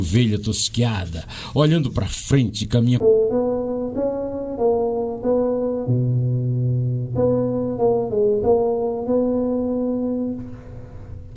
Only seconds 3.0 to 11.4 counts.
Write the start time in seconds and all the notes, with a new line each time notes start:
3.00 A3
3.30 B3
3.95 C#4
4.58 A#3
5.23 B3
5.86 B2
7.15 B3
7.78 A#3
8.10 G#3
8.43 A#3
9.06 B3